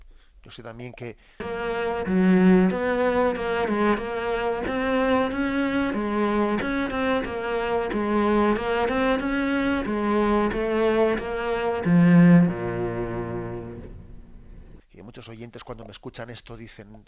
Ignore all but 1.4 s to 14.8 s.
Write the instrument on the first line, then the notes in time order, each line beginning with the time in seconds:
cello
1.40 A#3
2.06 F#3
2.70 B3
3.35 A#3
3.68 G#3
3.97 A#3
4.67 C4
5.31 C#4
5.93 G#3
6.61 C#4
6.90 C4
7.24 A#3
7.92 G#3
8.56 A#3
8.88 C4
9.19 C#4
9.85 G#3
10.52 A3
11.17 A#3
11.84 F3
12.48 A#2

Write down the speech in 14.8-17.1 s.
muchos oyentes cuando me escuchan esto dicen,